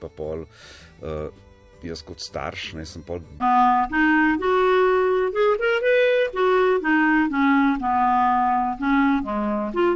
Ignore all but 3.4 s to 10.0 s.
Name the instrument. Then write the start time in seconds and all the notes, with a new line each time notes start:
clarinet
3.40 B3
3.89 D#4
4.38 F#4
5.32 G#4
5.58 A#4
5.81 B4
6.33 F#4
6.80 D#4
7.29 C#4
7.79 B3
8.77 C#4
9.22 G#3
9.73 F4